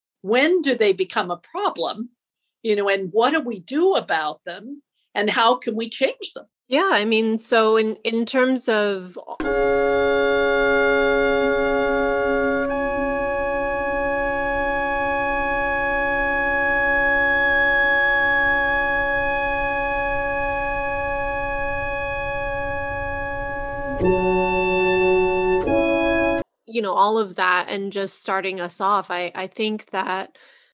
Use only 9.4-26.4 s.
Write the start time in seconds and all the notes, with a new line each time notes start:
9.40 C#4 G#4 C#5 F5
12.67 F4 G#5
24.00 F#3 F#4 A5
25.65 C#4 E4 G#5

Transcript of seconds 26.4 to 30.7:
you know all of that and just starting us off, I I think that